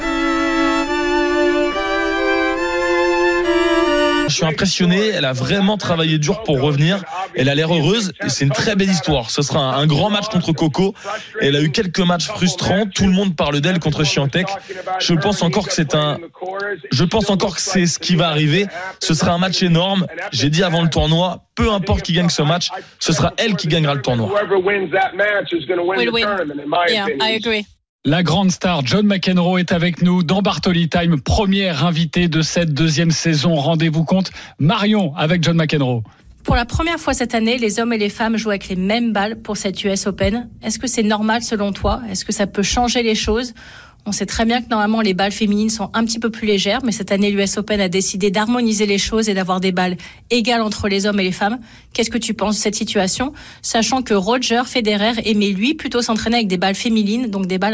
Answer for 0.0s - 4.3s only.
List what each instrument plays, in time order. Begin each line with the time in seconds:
0.00 cello C#4, viola E4, violin E5 A5
0.86 cello D4, viola F4, violin D5
1.73 cello E4, viola G4, violin G5
2.15 violin C5
2.56 viola F4, cello F4, violin A5
3.43 cello E4, violin D5 A#5
3.86 cello D4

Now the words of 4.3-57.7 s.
Je suis impressionné. Elle a vraiment travaillé dur pour revenir. Elle a l'air heureuse et c'est une très belle histoire. Ce sera un, grand match contre Coco. Elle a eu quelques matchs frustrants. Tout le monde parle d'elle contre Chiantec. Je pense encore que c'est un, je pense encore que c'est ce qui va arriver. Ce sera un match énorme. J'ai dit avant le tournoi, peu importe qui gagne ce match, ce sera elle qui gagnera le tournoi. Whoever wins that match is going to win the win. tournament, in my Yeah, opinion. I agree. La grande star John McEnroe est avec nous dans Bartoli Time, première invitée de cette deuxième saison. Rendez-vous compte, Marion avec John McEnroe. Pour la première fois cette année, les hommes et les femmes jouent avec les mêmes balles pour cette US Open. Est-ce que c'est normal selon toi? Est-ce que ça peut changer les choses? On sait très bien que normalement les balles féminines sont un petit peu plus légères, mais cette année l'US Open a décidé d'harmoniser les choses et d'avoir des balles égales entre les hommes et les femmes. Qu'est-ce que tu penses de cette situation? Sachant que Roger Federer aimait lui plutôt s'entraîner avec des balles féminines, donc des balles